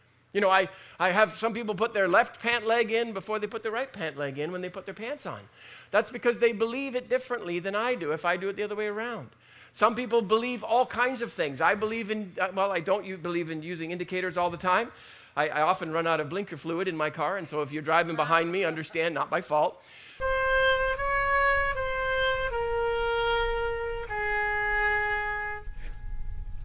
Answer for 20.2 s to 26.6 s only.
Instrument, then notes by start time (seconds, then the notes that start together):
oboe
20.20 C5
20.97 C#5
21.75 C5
22.51 A#4
24.09 G#4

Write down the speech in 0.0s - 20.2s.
You know, I, I have some people put their left pant leg in before they put their right pant leg in when they put their pants on. That's because they believe it differently than I do if I do it the other way around. Some people believe all kinds of things. I believe in, uh, well, I don't believe in using indicators all the time. I, I often run out of blinker fluid in my car, and so if you're driving behind me, understand, not my fault.